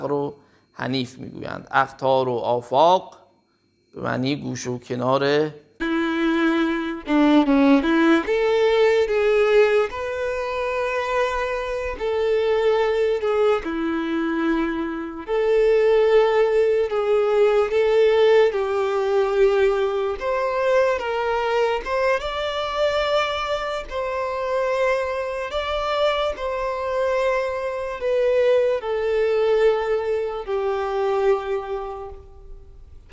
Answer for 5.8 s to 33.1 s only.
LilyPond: \new Staff \with { instrumentName = "violin" } { \time 4/4 \tempo 4 = 73 e'4. d'8 cis'8 e'8 a'4 | gis'4 b'2~ b'8 a'8~ | a'4 gis'8 e'2 a'8~ | a'4. gis'4 a'4 g'8~ |
g'4. c''4 ais'4 c''8 | d''2 c''2 | d''4 c''2 b'4 | a'2 g'2 | }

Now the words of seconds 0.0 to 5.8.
رو حنیف می‌گویند. اختار و آفاق به معنی گوش و کنار